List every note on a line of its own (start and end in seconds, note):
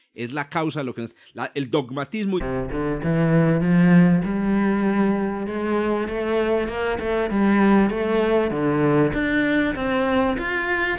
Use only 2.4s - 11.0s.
2.40 2.69 C3
2.71 3.01 D3
3.03 3.61 E3
3.61 4.22 F3
4.24 5.46 G3
5.46 6.07 G#3
6.07 6.67 A3
6.67 6.98 A#3
6.99 7.30 A3
7.30 7.89 G3
7.89 8.50 A3
8.50 9.12 D3
9.13 9.74 D4
9.75 10.36 C4
10.37 10.98 F4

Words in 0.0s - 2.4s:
es la causa de lo que es el dogmatismo